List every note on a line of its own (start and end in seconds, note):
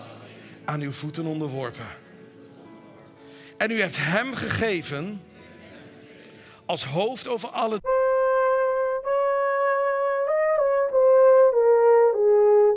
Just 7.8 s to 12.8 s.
7.84 9.03 C5
9.03 10.27 C#5
10.27 10.58 D#5
10.58 10.88 C#5
10.91 11.53 C5
11.53 12.13 A#4
12.13 12.75 G#4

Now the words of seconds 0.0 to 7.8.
aan uw voeten onderworpen. En u hebt Hem gegeven als hoofd over alle